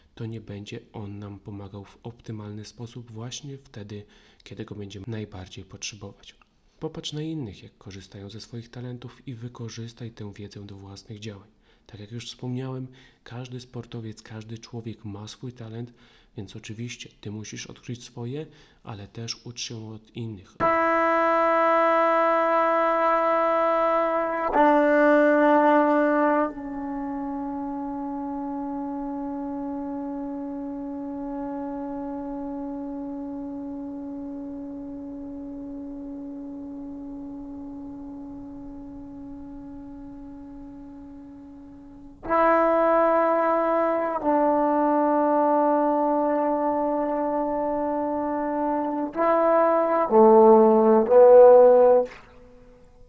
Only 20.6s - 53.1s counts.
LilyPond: \new Staff \with { instrumentName = "trombone" } { \time 4/4 \tempo 4 = 61 e'1 | d'2 cis'2~ | cis'1~ | cis'1~ |
cis'1~ | cis'2 e'2 | d'1~ | d'4 e'4 a4 b4 | }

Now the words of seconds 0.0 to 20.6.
to nie będzie on nam pomagał w optymalny sposób właśnie wtedy, kiedy go będziemy najbardziej potrzebować. Popatrz na innych, jak korzystają ze swoich talentów i wykorzystaj tę wiedzę do własnych działań. Tak jak już wspomniałem, każdy sportowiec, każdy człowiek ma swój talent, więc oczywiście ty musisz odkryć swoje, ale też ucz się od innych.